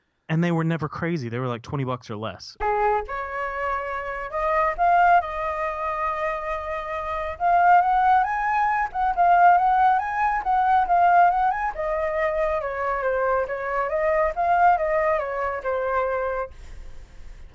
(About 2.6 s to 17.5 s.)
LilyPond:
\new Staff \with { instrumentName = "flute" } { \time 4/4 \tempo 4 = 138 gis'4 cis''2. | dis''4 f''4 dis''2~ | dis''2. f''4 | fis''4 gis''4. fis''8 f''4 |
fis''4 gis''4 fis''4 f''4 | fis''8 gis''8 dis''2 cis''4 | c''4 cis''4 dis''4 f''4 | dis''4 cis''4 c''2 | }